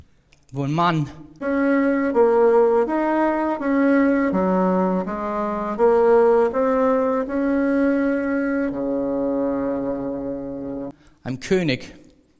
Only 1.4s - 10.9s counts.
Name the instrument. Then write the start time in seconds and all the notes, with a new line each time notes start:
bassoon
1.40 C#4
2.13 A#3
2.86 D#4
3.59 C#4
4.31 F#3
5.06 G#3
5.77 A#3
6.52 C4
7.27 C#4
8.71 C#3